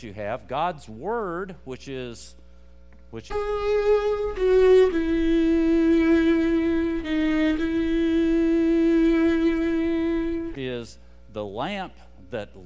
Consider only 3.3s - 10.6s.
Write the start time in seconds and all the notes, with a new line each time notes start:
3.30 G#4
4.36 F#4
4.91 E4
7.04 D#4
7.58 E4